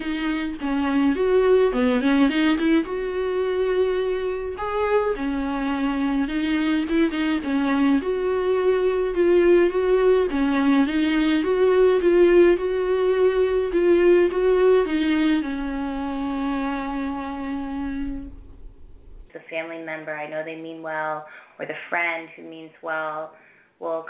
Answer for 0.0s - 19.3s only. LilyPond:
\new Staff \with { instrumentName = "viola" } { \time 4/4 \tempo 4 = 105 dis'4 cis'4 fis'4 b8 cis'8 | dis'8 e'8 fis'2. | gis'4 cis'2 dis'4 | e'8 dis'8 cis'4 fis'2 |
f'4 fis'4 cis'4 dis'4 | fis'4 f'4 fis'2 | f'4 fis'4 dis'4 cis'4~ | cis'1 | }